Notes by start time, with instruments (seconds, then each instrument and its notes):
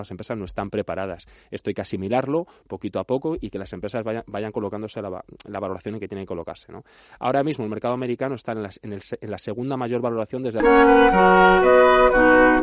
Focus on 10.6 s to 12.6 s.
10.60 bassoon A#3, clarinet C#4, oboe C#5, flute F#5
10.86 oboe B4
11.11 bassoon F#3, clarinet F#4, oboe A#4
11.61 bassoon B3, oboe B4, flute D#5
12.09 bassoon B2, clarinet D#4, oboe F#4, flute B4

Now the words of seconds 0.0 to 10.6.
las empresas no están preparadas. Esto hay que asimilarlo poquito a poco y que las empresas vayan, vayan colocándose la, la valoración en que tienen que colocarse, ¿no? Ahora mismo el mercado americano está en, en, el, en la segunda mayor valoración desde